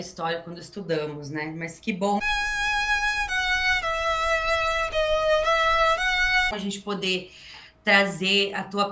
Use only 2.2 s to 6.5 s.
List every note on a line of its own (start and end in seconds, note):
2.20 3.28 G#5
3.28 3.82 F#5
3.82 4.90 E5
4.92 5.44 D#5
5.44 5.97 E5
5.97 6.51 F#5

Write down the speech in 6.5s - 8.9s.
a gente poder trazer a tua